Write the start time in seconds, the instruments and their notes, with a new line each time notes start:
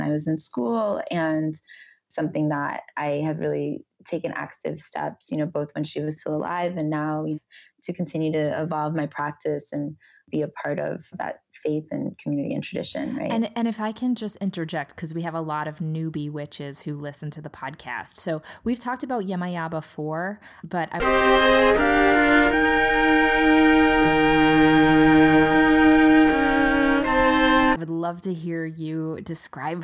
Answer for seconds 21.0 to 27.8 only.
21.00 cello C4 G4, oboe C5, trumpet D#5
21.39 cello G#4
21.76 cello D4 G4, oboe A#4, trumpet F5
22.14 cello F4
22.51 cello D#4, trumpet G5
24.04 cello D#3
25.53 cello D#4
26.30 cello C#4
27.03 cello C4, oboe C5, trumpet A5